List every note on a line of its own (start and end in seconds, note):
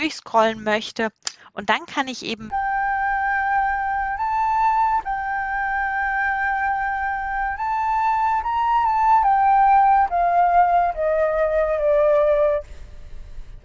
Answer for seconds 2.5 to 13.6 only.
2.50 4.17 G5
4.17 5.01 A5
5.04 7.57 G5
7.57 8.41 A5
8.43 8.85 A#5
8.85 9.23 A5
9.23 10.08 G5
10.09 10.94 F5
10.94 11.78 D#5
11.78 12.63 D5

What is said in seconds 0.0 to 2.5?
durchscrollen möchte. Und dann kann ich eben